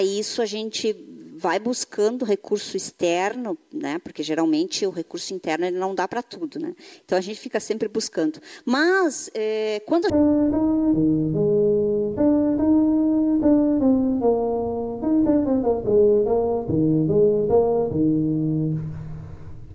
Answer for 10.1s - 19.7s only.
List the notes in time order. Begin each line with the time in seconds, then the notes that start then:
10.10 D4
10.52 D#4
10.93 D#3
11.33 G#3
12.16 D4
12.58 D#4
13.42 D4
13.80 C4
14.21 A#3
15.02 D#4
15.25 D4
15.45 C4
15.63 A#3
15.85 G#3
16.26 A#3
16.68 D#3
17.08 G#3
17.49 A#3
17.91 D#3